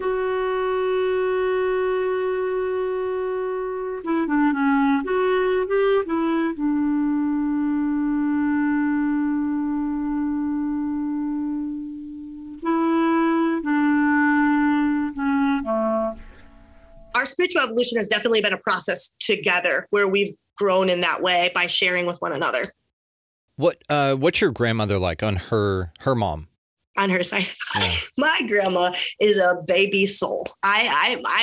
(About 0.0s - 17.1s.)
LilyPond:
\new Staff \with { instrumentName = "clarinet" } { \time 4/4 \tempo 4 = 119 fis'1~ | fis'1 | e'8 d'8 cis'4 fis'4~ fis'16 g'8. | e'4 d'2.~ |
d'1~ | d'1~ | d'4 e'2 d'4~ | d'2 cis'4 a4 | }